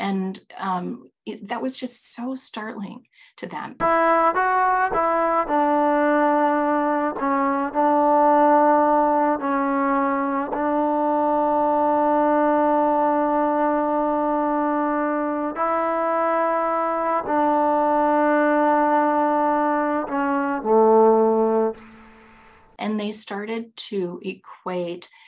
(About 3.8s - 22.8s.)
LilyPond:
\new Staff \with { instrumentName = "trombone" } { \time 4/4 \tempo 4 = 107 e'4 fis'4 e'4 d'4~ | d'2 cis'4 d'4~ | d'2 cis'2 | d'1~ |
d'1~ | d'4 e'2. | d'1~ | d'4 cis'4 a2 | }